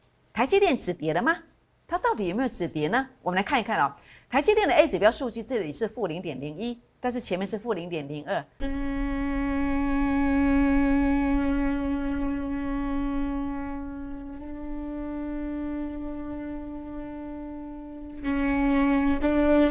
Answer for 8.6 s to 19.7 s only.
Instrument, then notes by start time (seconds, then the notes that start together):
viola
8.60 C#4
14.38 D4
18.22 C#4
19.22 D4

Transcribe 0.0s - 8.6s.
台积电止跌了吗？它到底有没有止跌呢？我们来看一看啊，台积电的 A 指标数据这里是负零点零一。但是前面是负零点零二，